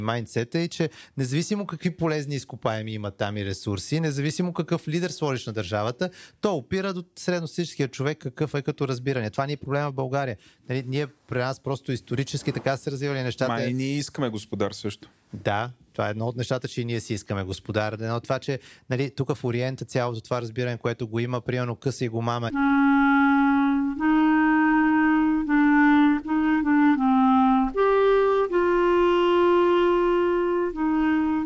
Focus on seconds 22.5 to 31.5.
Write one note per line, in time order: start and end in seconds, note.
22.50 23.96 C#4
23.96 25.44 D#4
25.44 26.19 D4
26.25 26.62 D#4
26.62 26.95 D4
26.95 27.70 C4
27.74 28.49 G4
28.49 30.72 F4
30.72 31.46 D#4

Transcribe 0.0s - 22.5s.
и майндсета и че независимо какви полезни изкопаеми има там и ресурси, независимо какъв лидер сложиш на държавата, то опира до средностатическия човек какъв е като разбиране. Това ни е проблема в България. Нали, ние при нас просто исторически така се развивали нещата. Ма и ние искаме господар също. Да, това е едно от нещата, че и ние си искаме господар. Едно от това, че нали, тук в Ориента цялото това разбиране, което го има, примерно къса и го мама